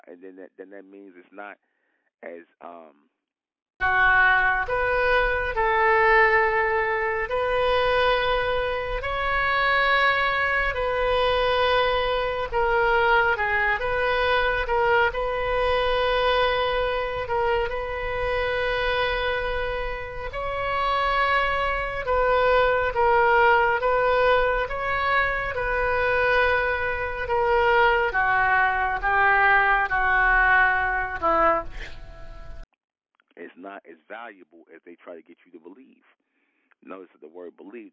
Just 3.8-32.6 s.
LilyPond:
\new Staff \with { instrumentName = "oboe" } { \time 4/4 \tempo 4 = 69 fis'4 b'4 a'2 | b'2 cis''2 | b'2 ais'4 gis'8 b'8~ | b'8 ais'8 b'2~ b'8 ais'8 |
b'2. cis''4~ | cis''4 b'4 ais'4 b'4 | cis''4 b'2 ais'4 | fis'4 g'4 fis'4. e'8 | }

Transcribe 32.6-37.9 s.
it's not as valuable as they try to get you to believe. Notice the word believe.